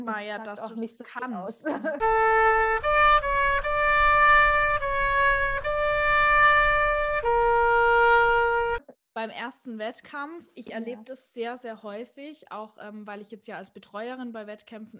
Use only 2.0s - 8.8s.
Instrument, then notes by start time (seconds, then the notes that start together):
oboe
2.00 A4
2.82 D5
3.21 C#5
3.63 D5
4.80 C#5
5.63 D5
7.23 A#4